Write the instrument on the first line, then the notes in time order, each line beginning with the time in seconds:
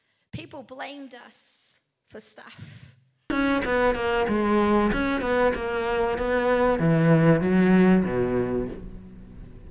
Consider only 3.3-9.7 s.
cello
3.30 C#4
3.64 B3
3.95 A#3
4.28 G#3
4.92 C#4
5.21 B3
5.54 A#3
6.18 B3
6.79 E3
7.41 F#3
8.04 B2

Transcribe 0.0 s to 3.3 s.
People blamed us for stuff.